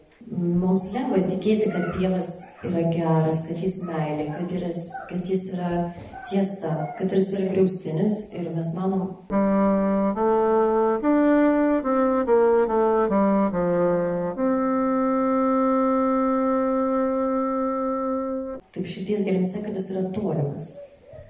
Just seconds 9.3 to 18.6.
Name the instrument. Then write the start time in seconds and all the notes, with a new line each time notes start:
bassoon
9.30 G3
10.14 A3
11.01 D4
11.83 C4
12.25 A#3
12.67 A3
13.08 G3
13.51 F3
14.35 C4